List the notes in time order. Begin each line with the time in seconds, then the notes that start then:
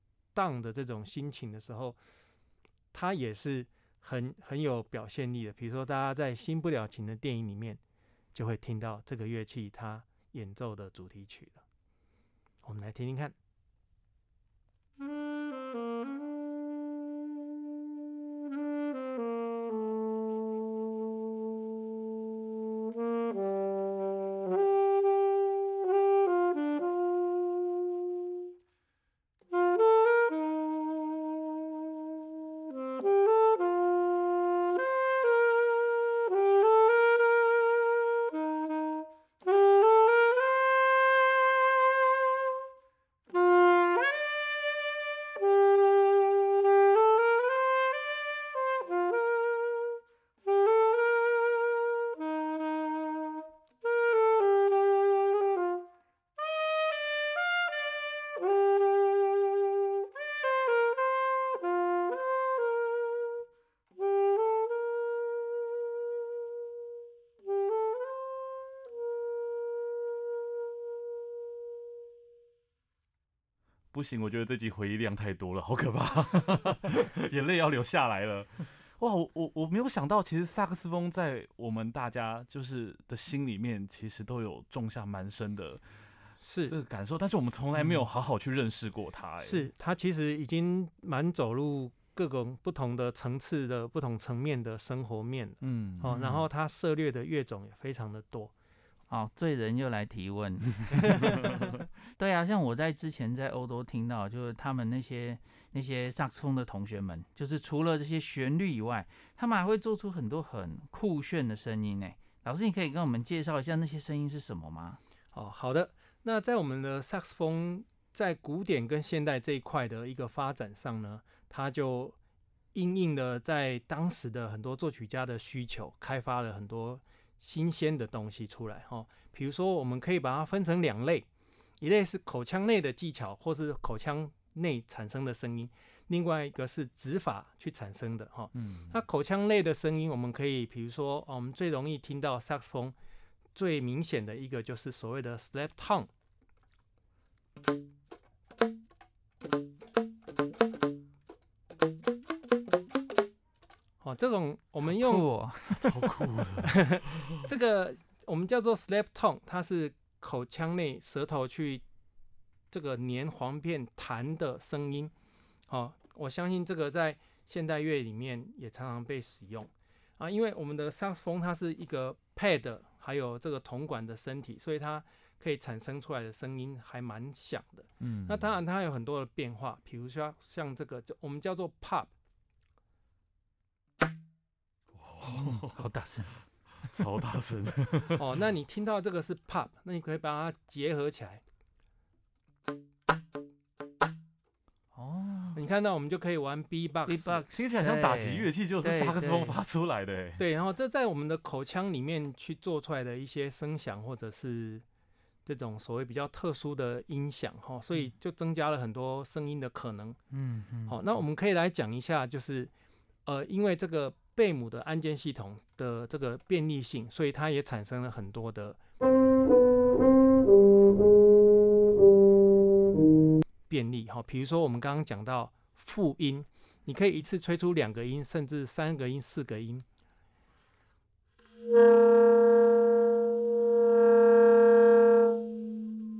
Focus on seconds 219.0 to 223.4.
219.01 C4
219.49 B3
219.99 C4
220.46 G3
220.98 G#3
221.97 G3
222.93 D#3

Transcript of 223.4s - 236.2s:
便利哈。比如说我们刚刚讲到复音，你可以一次吹出两个音，甚至三个音、四个音。